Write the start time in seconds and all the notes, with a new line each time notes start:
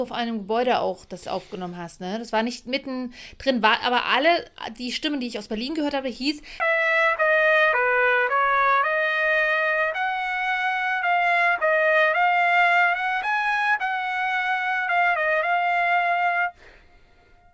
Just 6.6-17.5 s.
6.60 E5
7.18 D#5
7.73 B4
8.29 C#5
8.83 D#5
9.94 F#5
11.02 F5
11.60 D#5
12.14 F5
12.95 F#5
13.22 G#5
13.79 F#5
14.88 F5
15.15 D#5
15.42 F5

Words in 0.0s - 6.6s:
du auf einem Gebäude auch das aufgenommen hast. Ne? Das war nicht mitten drin, war aber alle, die Stimmen, die ich aus Berlin gehört habe, hieß,